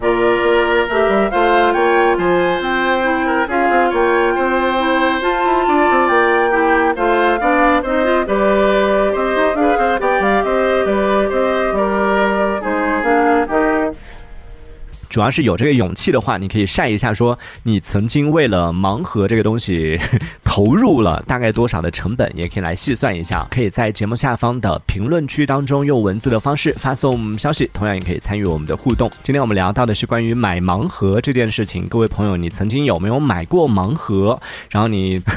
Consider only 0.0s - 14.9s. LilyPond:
<<
  \new Staff \with { instrumentName = "flute" } { \time 4/4 \tempo 4 = 138 d''2 e''4 f''4 | g''4 gis''4 g''2 | f''4 g''2. | a''2 g''2 |
f''2 dis''4 d''4~ | d''4 dis''4 f''4 g''8 f''8 | dis''4 d''4 dis''4 d''4~ | d''4 c''4 f''4 dis''4 | }
  \new Staff \with { instrumentName = "oboe" } { \time 4/4 ais'2. c''4 | cis''4 c''2~ c''8 ais'8 | gis'4 cis''4 c''2~ | c''4 d''2 g'4 |
c''4 d''4 c''4 b'4~ | b'4 c''4 b'8 c''8 d''4 | c''4 b'4 c''4 ais'4~ | ais'4 gis'2 g'4 | }
  \new Staff \with { instrumentName = "clarinet" } { \time 4/4 f'2 g'4 f'4~ | f'2. e'4 | f'2. e'4 | f'2. e'4 |
f'4 d'4 dis'8 f'8 g'4~ | g'2 gis'4 g'4~ | g'1~ | g'4 dis'4 d'4 dis'4 | }
  \new Staff \with { instrumentName = "bassoon" } { \time 4/4 ais,4 ais4 a8 g8 a4 | ais4 f4 c'2 | cis'8 c'8 ais4 c'2 | f'8 e'8 d'8 c'8 ais2 |
a4 b4 c'4 g4~ | g4 c'8 dis'8 d'8 c'8 b8 g8 | c'4 g4 c'4 g4~ | g4 gis4 ais4 dis4 | }
>>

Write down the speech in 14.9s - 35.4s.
主要是有这个勇气的话，你可以晒一下，说你曾经为了盲盒这个东西投入了大概多少的成本，也可以来细算一下。可以在节目下方的评论区当中用文字的方式发送消息，同样也可以参与我们的互动。今天我们聊到的是关于买盲盒这件事情，各位朋友，你曾经有没有买过盲盒？然后你